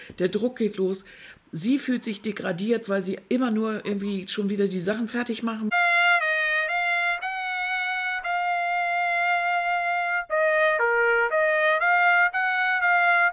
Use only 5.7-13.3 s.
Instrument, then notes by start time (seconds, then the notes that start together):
trumpet
5.71 F5
6.20 D#5
6.68 F5
7.21 F#5
8.23 F5
10.29 D#5
10.79 A#4
11.30 D#5
11.80 F5
12.32 F#5
12.81 F5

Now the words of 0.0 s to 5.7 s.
der Druck geht los. Sie fühlt sich degradiert, weil sie immer nur irgendwie schon wieder die Sachen fertig machen